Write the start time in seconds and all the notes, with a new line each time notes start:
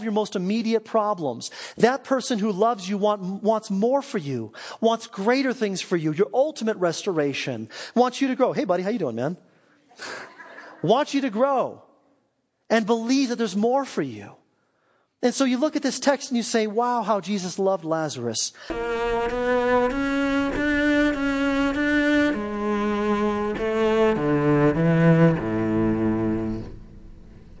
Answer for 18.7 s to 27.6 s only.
18.70 A#3
19.30 B3
19.90 C#4
20.56 D4
21.14 C#4
21.74 D4
22.33 G#3
23.58 A3
24.16 D3
24.74 E3
25.39 A2